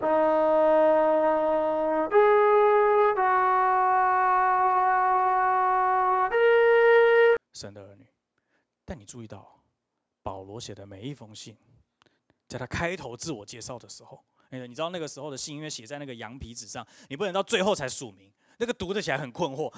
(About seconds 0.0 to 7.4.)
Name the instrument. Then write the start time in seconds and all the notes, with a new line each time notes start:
trombone
0.01 D#4
2.11 G#4
3.16 F#4
6.31 A#4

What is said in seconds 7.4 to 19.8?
神的儿女。但你注意到，保罗写的每一封信，在他开头自我介绍的时候，哎，你知道那个时候的信因为写在那个羊皮纸上，你不能到最后才署名，那个读得起来很困惑。